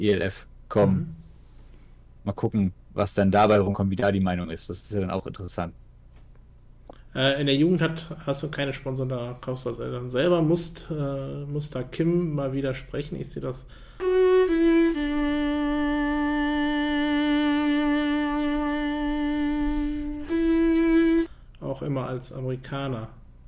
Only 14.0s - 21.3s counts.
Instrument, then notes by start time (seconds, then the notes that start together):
viola
14.00 F#4
14.48 E4
14.94 D4
20.29 E4